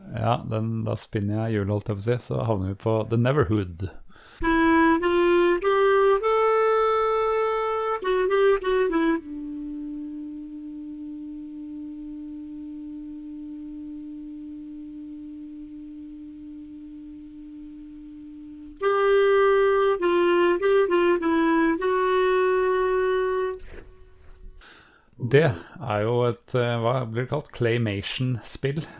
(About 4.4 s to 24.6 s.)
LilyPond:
\new Staff \with { instrumentName = "clarinet" } { \time 4/4 \tempo 4 = 100 e'4 f'4 g'4 a'4~ | a'2 fis'8 g'8 fis'8 e'8 | d'1~ | d'1~ |
d'1~ | d'1 | g'2 f'4 g'8 f'8 | e'4 fis'2. | }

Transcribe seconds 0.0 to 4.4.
Ja, den, da spinner jeg hjulet, holdt jeg på å si, så havner vi på The Neverhood.